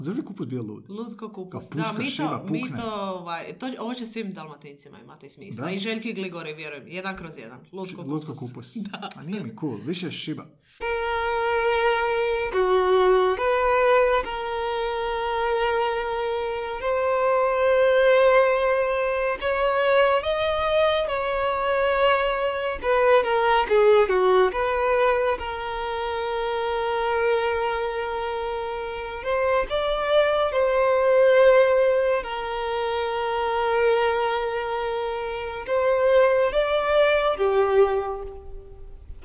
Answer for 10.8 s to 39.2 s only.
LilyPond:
\new Staff \with { instrumentName = "violin" } { \time 4/4 \tempo 4 = 70 ais'2 fis'4 b'4 | ais'2. c''4~ | c''2 cis''4 dis''4 | cis''2 b'8 ais'8 gis'8 fis'8 |
b'4 ais'2.~ | ais'4. c''8 d''4 c''4~ | c''4 ais'2.~ | ais'4 c''4 d''4 g'4 | }